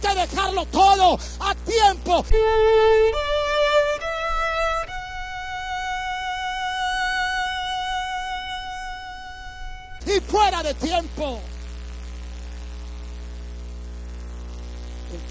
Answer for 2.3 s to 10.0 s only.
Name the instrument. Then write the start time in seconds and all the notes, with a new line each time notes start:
violin
2.32 A4
3.13 D5
4.01 E5
4.87 F#5